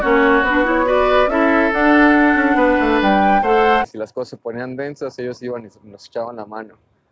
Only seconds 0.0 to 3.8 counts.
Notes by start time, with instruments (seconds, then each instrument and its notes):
0.00 bassoon A#3, clarinet C#4, oboe F#4, flute C#5
0.42 bassoon B3, flute B4
0.48 clarinet D4
0.64 clarinet E4, flute C#5
0.84 clarinet F#4, oboe B4, flute D5
1.27 bassoon C#4, clarinet E4, oboe A4, flute E5
1.72 clarinet D4, bassoon D4, flute F#5
2.34 bassoon C#4
2.55 bassoon B3, oboe B4
2.80 bassoon A3
3.02 bassoon G3, flute G5
3.41 bassoon A3, clarinet A4, oboe C5, flute F#5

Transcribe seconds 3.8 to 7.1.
si las cosas se ponían densas, ellos iban y nos echaban la mano.